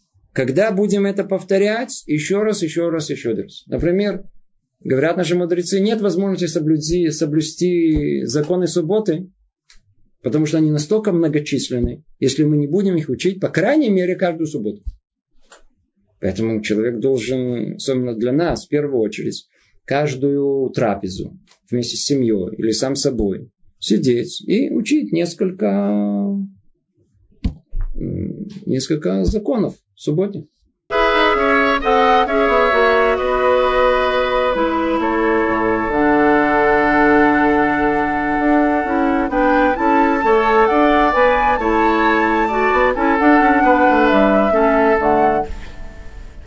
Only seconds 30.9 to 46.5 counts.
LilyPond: <<
  \new Staff \with { instrumentName = "flute" } { \time 4/4 \tempo 4 = 132 e''2 fis''4 e''4~ | e''4 dis''2. | b'4 cis''2 fis''4~ | fis''1~ |
fis''2~ fis''8 g''4 a''8~ | a''4. fis''4 gis''4 a''8~ | a''2~ a''8 gis''8 fis''4~ | fis''4 e''2 fis''4 | }
  \new Staff \with { instrumentName = "oboe" } { \time 4/4 b'4 cis''4 dis''4 cis''4~ | cis''4 b'2.~ | b'4 a'2.~ | a'1~ |
a'2~ a'8 b'4 a'8~ | a'8 cis''4 d''2 cis''8~ | cis''4. d''4 a'4. | b'2 a'2 | }
  \new Staff \with { instrumentName = "clarinet" } { \time 4/4 gis'2 a'4 gis'4 | fis'1 | e'2. d'4~ | d'1~ |
d'4. e'4 d'4 e'8~ | e'8 a'2 b'4 e'8~ | e'4. fis'4 e'8 d'4~ | d'2 cis'4 a4 | }
  \new Staff \with { instrumentName = "bassoon" } { \time 4/4 e'8 dis'8 cis'4 c'4 cis'8 b8 | ais4 b2. | gis4 a4 a,4 d4~ | d1~ |
d8 d'4 cis'4 b4 cis'8~ | cis'8 a4 d'4 b4 a8~ | a2 b8 cis'8 d'8 cis'8 | b8 a8 g4 a4 d4 | }
>>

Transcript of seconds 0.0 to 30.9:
когда будем это повторять еще раз, еще раз, еще раз. Например, говорят наши мудрецы, нет возможности соблюсти, соблюсти законы субботы, Потому что они настолько многочисленны, если мы не будем их учить, по крайней мере, каждую субботу. Поэтому человек должен, особенно для нас, в первую очередь, каждую трапезу вместе с семьей или сам собой сидеть и учить несколько, несколько законов субботних